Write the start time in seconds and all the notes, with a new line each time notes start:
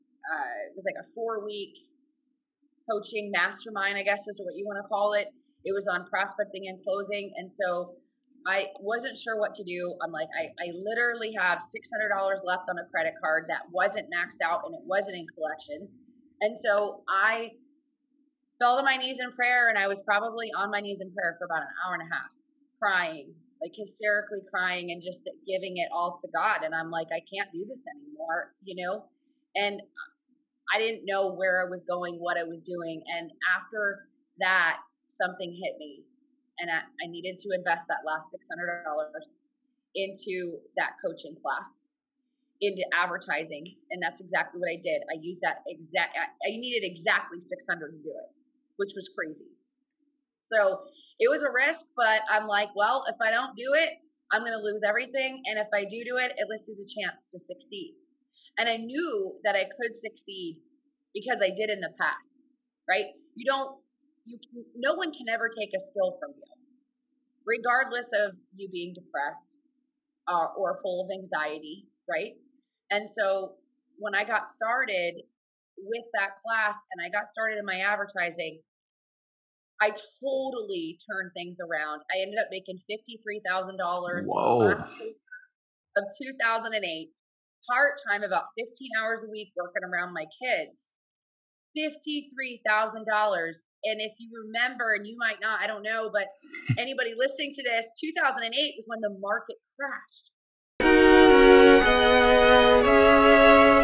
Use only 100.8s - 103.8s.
100.80 D#4 F#4 A#4 F#5
101.30 C#4
101.80 B3 G#4 D#5
102.80 C#4 C#5 E5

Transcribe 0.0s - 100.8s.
Uh, it was like a four week coaching mastermind, I guess is what you want to call it. It was on prospecting and closing, and so I wasn't sure what to do. I'm like, I, I literally have $600 left on a credit card that wasn't maxed out and it wasn't in collections. And so I fell to my knees in prayer and I was probably on my knees in prayer for about an hour and a half, crying, like hysterically crying and just giving it all to God. And I'm like, I can't do this anymore, you know? And I didn't know where I was going, what I was doing. And after that, something hit me. And I, I needed to invest that last $600 into that coaching class, into advertising. And that's exactly what I did. I used that exact, I needed exactly 600 to do it, which was crazy. So it was a risk, but I'm like, well, if I don't do it, I'm going to lose everything. And if I do do it, at least there's a chance to succeed. And I knew that I could succeed because I did in the past, right? You don't, you can, no one can ever take a skill from you, regardless of you being depressed uh, or full of anxiety, right? And so when I got started with that class and I got started in my advertising, I totally turned things around. I ended up making $53,000 of 2008, part time, about 15 hours a week working around my kids. $53,000. And if you remember, and you might not, I don't know, but anybody listening to this, 2008 was when the market crashed.